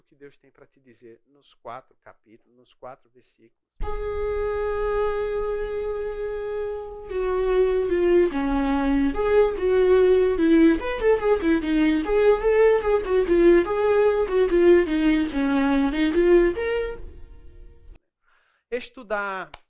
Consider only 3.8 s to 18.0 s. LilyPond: \new Staff \with { instrumentName = "viola" } { \time 4/4 \tempo 4 = 146 gis'1~ | gis'1 | fis'2 f'4 cis'4~ | cis'4 gis'4 fis'2 |
e'4 b'8 a'8 gis'8 e'8 dis'4 | gis'4 a'4 gis'8 fis'8 f'4 | gis'4. fis'8 f'4 dis'4 | cis'4. dis'8 f'4 ais'4 | }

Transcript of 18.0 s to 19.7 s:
Né? Estudar,